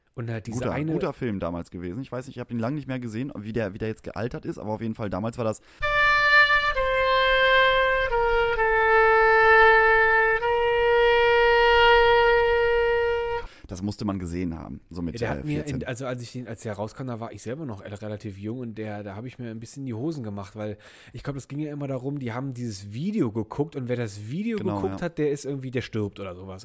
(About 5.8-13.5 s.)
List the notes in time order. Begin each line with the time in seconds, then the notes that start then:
5.82 D5
6.75 C5
8.10 A#4
8.57 A4
10.40 A#4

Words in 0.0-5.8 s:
Und halt diese Guter, eine. guter Film damals gewesen. Ich weiß nicht, ich habe ihn lange nicht mehr gesehen, wie der, wie der jetzt gealtert ist, aber auf jeden Fall damals war das,